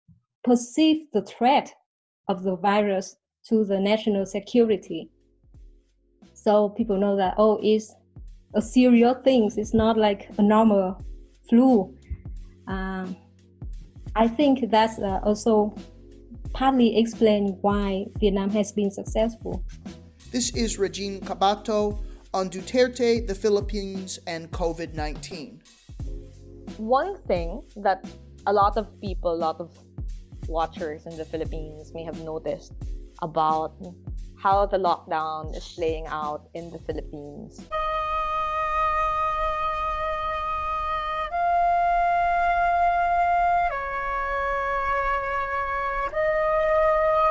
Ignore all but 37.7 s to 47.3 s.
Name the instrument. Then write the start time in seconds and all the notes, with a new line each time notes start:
flute
37.70 D#5
41.31 F5
43.69 C#5
46.12 D#5